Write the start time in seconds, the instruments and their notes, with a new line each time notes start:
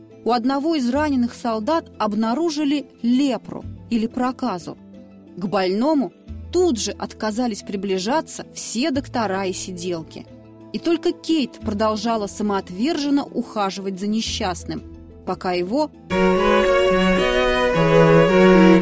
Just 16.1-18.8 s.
16.10 cello F#3, viola F#4, violin A#4 C#5
16.35 cello G#3, violin B4
16.64 cello A#3, violin C#5
16.90 cello F#3
17.17 cello B3, violin D#5
17.48 violin B4
17.74 cello E3, viola G#4, violin C#5
18.27 cello F#3, viola F#4, violin A#4
18.54 viola E4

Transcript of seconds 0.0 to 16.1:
у одного из раненых солдат обнаружили лепру или проказу. К больному тут же отказались приближаться все доктора и сиделки. И только Кейт продолжала самоотверженно ухаживать за несчастным, пока его,